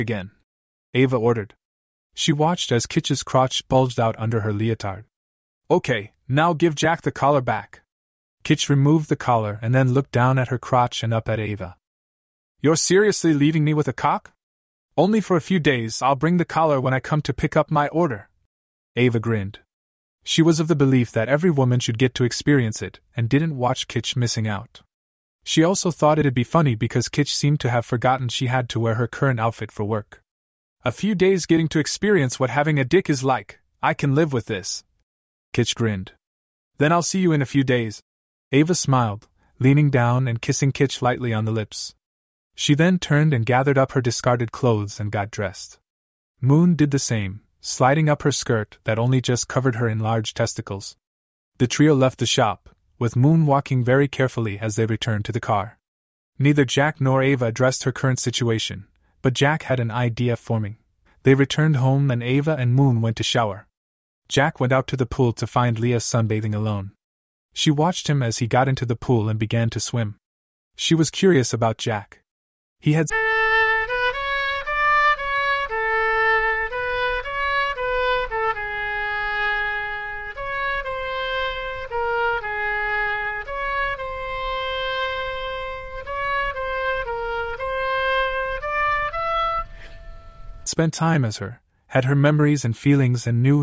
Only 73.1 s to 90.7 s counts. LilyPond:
\new Staff \with { instrumentName = "oboe" } { \time 4/4 \tempo 4 = 116 a'4. b'8 cis''4 d''4 | cis''4 a'2 b'4 | cis''4 b'4 a'8 gis'4.~ | gis'2 cis''4 c''4~ |
c''4 ais'4 gis'2 | cis''4 c''2.~ | c''4 cis''4 c''4 ais'4 | c''2 d''4 e''4 | }